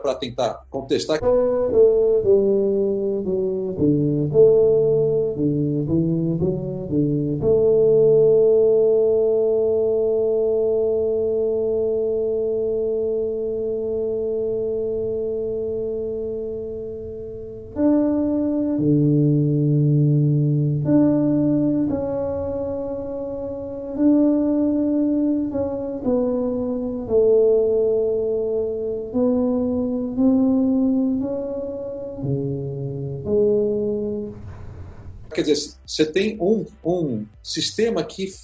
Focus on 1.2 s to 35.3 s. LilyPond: \new Staff \with { instrumentName = "tuba" } { \time 4/4 \tempo 4 = 58 b8 a8 g4 fis8 d8 a4 | d8 e8 fis8 d8 a2~ | a1~ | a1 |
d'4 d2 d'4 | cis'2 d'4. cis'8 | b4 a2 b4 | c'4 cis'4 cis4 gis4 | }